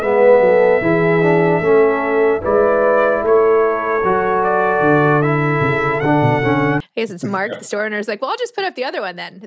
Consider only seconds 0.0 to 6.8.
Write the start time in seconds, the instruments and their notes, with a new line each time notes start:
0.00 tuba G#3, trombone B3, horn B4, trumpet E5
0.40 tuba F#3, horn A4
0.81 tuba E3, trombone E4, horn G#4
1.22 trombone D4
1.60 tuba A3, trombone C#4, horn A4
2.41 tuba G#3, trombone E4, horn B4, trumpet D5
3.22 tuba A3, horn A4, trumpet C#5
4.03 tuba F#3, trombone F#4
4.43 trumpet D5
4.80 tuba D3
5.22 trombone E4, trumpet E5
5.60 tuba C#3
6.00 tuba D3, trombone D4, trumpet F#5
6.21 tuba B2
6.42 tuba D3, trombone C#4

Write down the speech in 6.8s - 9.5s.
I guess it's Mark, the store owner, is like, well, I'll just put up the other one then.